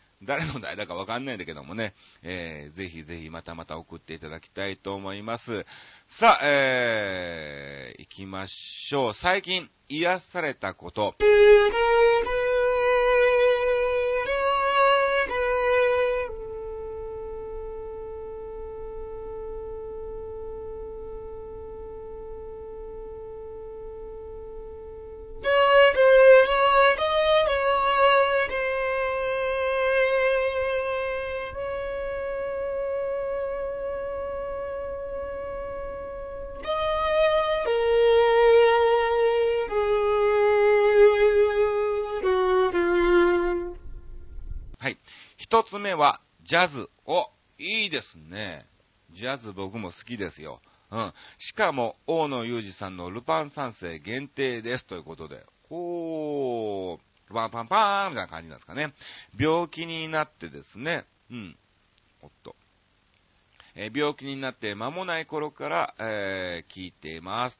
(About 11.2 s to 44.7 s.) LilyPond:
\new Staff \with { instrumentName = "violin" } { \time 4/4 \tempo 4 = 59 gis'8 ais'8 b'2 cis''4 | b'4 a'2.~ | a'1~ | a'2 cis''8 c''8 cis''8 dis''8 |
cis''4 c''2. | cis''1~ | cis''4 dis''4 ais'2 | gis'2~ gis'8 fis'8 f'4 | }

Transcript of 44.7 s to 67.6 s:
はい。一つ目は、ジャズ。お、いいですね。ジャズ僕も好きですよ。うん。しかも、大野裕二さんのルパン三世限定ですということで。ほー、ルパンパンパーンみたいな感じなんですかね。病気になってですね。うん。おっと。えー、病気になって間もない頃から、えー、聞いています。